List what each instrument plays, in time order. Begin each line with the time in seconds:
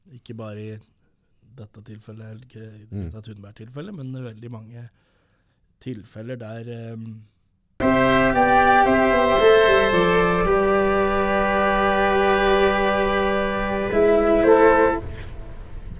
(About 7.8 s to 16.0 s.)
7.80 tuba C4, cello G4, oboe C5, flute E5
8.33 tuba B3, oboe D5, flute G5
8.85 tuba C4, oboe C5, flute E5
9.11 tuba B3
9.40 tuba A3, cello A4
9.66 tuba G3
9.92 tuba F3, flute D5
10.44 tuba G3, cello G4, oboe B4
13.90 tuba G#3, cello E4, flute E5
14.43 tuba A3, oboe A4, flute C5